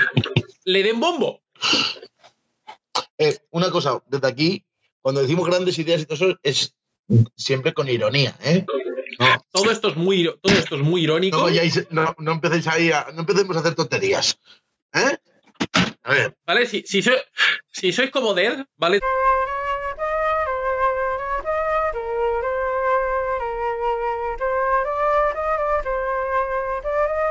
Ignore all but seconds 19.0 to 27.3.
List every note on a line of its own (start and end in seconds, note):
19.01 19.45 C5
19.45 19.94 C#5
19.97 20.45 D#5
20.45 21.17 C5
21.17 21.42 C#5
21.44 21.93 D#5
21.93 22.42 A#4
22.42 23.39 C5
23.39 24.36 A#4
24.39 24.84 C5
24.84 25.33 D5
25.34 25.57 D#5
25.57 25.82 D5
25.84 26.82 C5
26.83 27.06 D5
27.06 27.31 D#5